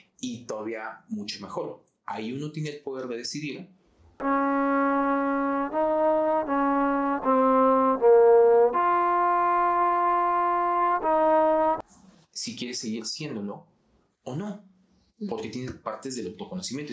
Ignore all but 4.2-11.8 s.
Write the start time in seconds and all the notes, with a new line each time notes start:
4.20 C#4
5.71 D#4
6.46 C#4
7.24 C4
7.98 A#3
8.73 F4
11.02 D#4